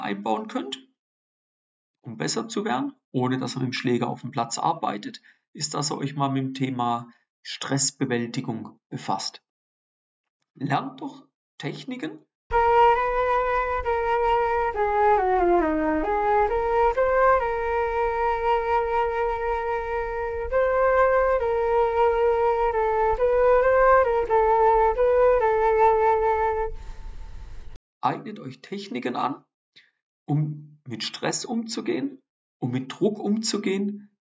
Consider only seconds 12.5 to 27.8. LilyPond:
\new Staff \with { instrumentName = "flute" } { \time 4/4 \tempo 4 = 135 ais'4 b'2 ais'4~ | ais'4 gis'4 fis'8 f'8 dis'4 | gis'4 ais'4 c''4 ais'4~ | ais'1~ |
ais'2 c''2 | ais'2. a'4 | b'4 c''4 ais'8 a'4. | b'4 a'2. | }